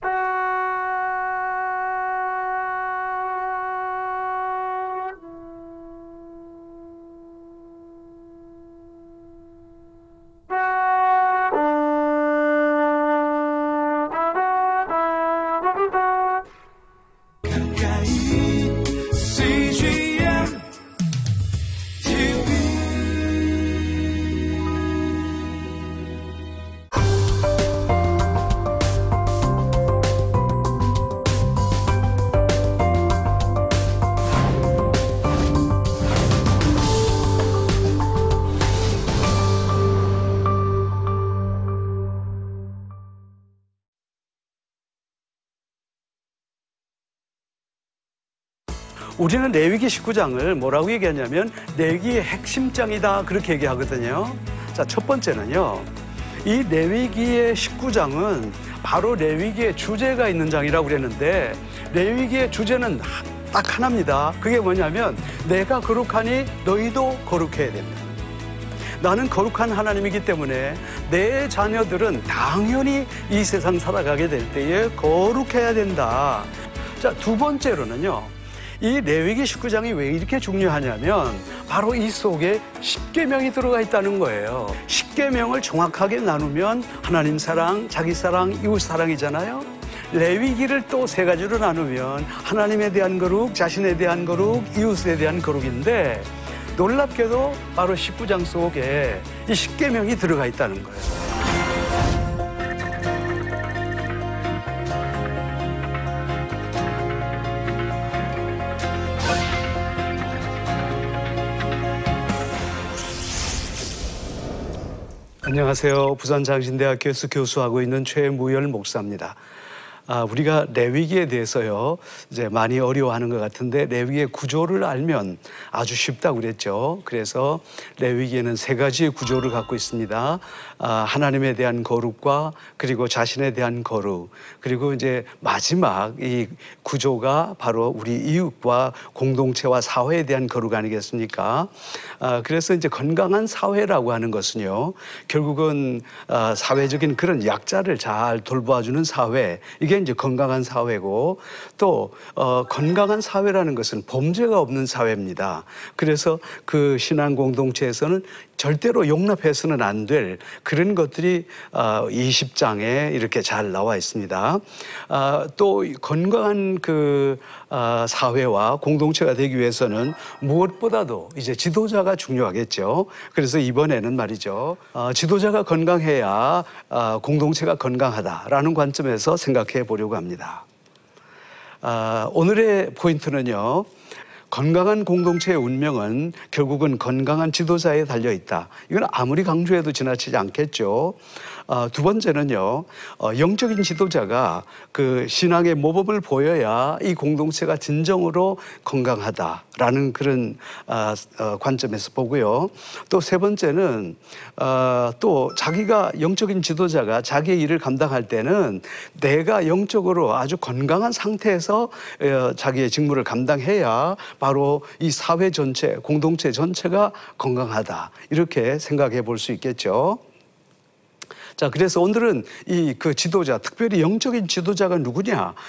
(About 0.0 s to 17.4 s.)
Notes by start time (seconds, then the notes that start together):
0.03 F#4
5.15 E4
10.50 F#4
11.54 D4
14.12 E4
14.35 F#4
14.89 E4
15.62 F#4
15.76 G4
15.93 F#4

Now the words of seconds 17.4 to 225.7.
가까 우리는 레위기 19장을 뭐라고 얘기하냐면 레위기의 핵심장이다 그렇게 얘기하거든요. 자, 첫 번째는요. 이 레위기의 19장은 바로 레위기의 주제가 있는 장이라고 그랬는데 레위기의 주제는 하- 딱 하나입니다. 그게 뭐냐면 내가 거룩하니 너희도 거룩해야 된다. 나는 거룩한 하나님이기 때문에 내 자녀들은 당연히 이 세상 살아가게 될 때에 거룩해야 된다. 자, 두 번째로는요. 이 레위기 19장이 왜 이렇게 중요하냐면 바로 이 속에 10계명이 들어가 있다는 거예요. 10계명을 정확하게 나누면 하나님 사랑, 자기 사랑, 이웃 사랑이잖아요. 레위기를 또 세 가지로 나누면 하나님에 대한 거룩, 자신에 대한 거룩, 이웃에 대한 거룩인데 놀랍게도 바로 19장 속에 이 10계명이 들어가 있다는 거예요. 안녕하세요. 부산 장신대학교에서 교수하고 있는 최무열 목사입니다. 아, 우리가 레위기에 대해서요, 이제 많이 어려워하는 것 같은데, 레위기의 구조를 알면 아주 쉽다고 그랬죠. 그래서 레위기에는 세 가지의 구조를 갖고 있습니다. 아, 하나님에 대한 거룩과 그리고 자신에 대한 거룩, 그리고 이제 마지막 이 구조가 바로 우리 이웃과 공동체와 사회에 대한 거룩 아니겠습니까? 아, 그래서 이제 건강한 사회라고 하는 것은요, 결국은 아, 사회적인 그런 약자를 잘 돌봐주는 사회, 이게 이제 건강한 사회고 또 어, 건강한 사회라는 것은 범죄가 없는 사회입니다. 그래서 그 신앙 공동체에서는 절대로 용납해서는 안 될 그런 것들이 어, 20장에 이렇게 잘 나와 있습니다. 아, 또 건강한 그 아, 사회와 공동체가 되기 위해서는 무엇보다도 이제 지도자가 중요하겠죠. 그래서 이번에는 말이죠. 어, 지도자가 건강해야 아, 공동체가 건강하다라는 관점에서 생각해 보려고 합니다. 아, 오늘의 포인트는요. 건강한 공동체의 운명은 결국은 건강한 지도자에 달려 있다. 이건 아무리 강조해도 지나치지 않겠죠. 어, 두 번째는요, 어, 영적인 지도자가 그 신앙의 모범을 보여야 이 공동체가 진정으로 건강하다라는 그런 어, 어, 관점에서 보고요. 또 세 번째는 어, 또 자기가 영적인 지도자가 자기의 일을 감당할 때는 내가 영적으로 아주 건강한 상태에서 어, 자기의 직무를 감당해야 바로 이 사회 전체, 공동체 전체가 건강하다. 이렇게 생각해 볼 수 있겠죠. 자, 그래서 오늘은 이 그 지도자, 특별히 영적인 지도자가 누구냐,